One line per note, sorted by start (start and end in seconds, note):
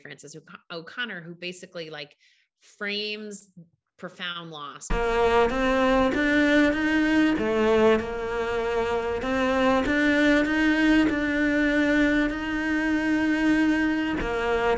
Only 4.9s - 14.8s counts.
4.90 5.50 A#3
5.50 6.11 C4
6.14 6.72 D4
6.72 7.34 D#4
7.38 7.99 A3
7.99 9.22 A#3
9.22 9.83 C4
9.86 10.45 D4
10.45 11.07 D#4
11.09 12.30 D4
12.30 14.15 D#4
14.20 14.77 A#3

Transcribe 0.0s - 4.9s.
Frances O'Connor, who basically like frames profound loss,